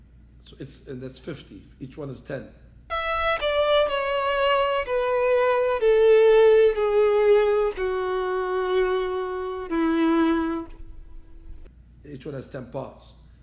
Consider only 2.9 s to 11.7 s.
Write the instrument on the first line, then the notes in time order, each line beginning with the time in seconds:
violin
2.90 E5
3.40 D5
3.89 C#5
4.86 B4
5.79 A4
6.75 G#4
7.77 F#4
9.69 E4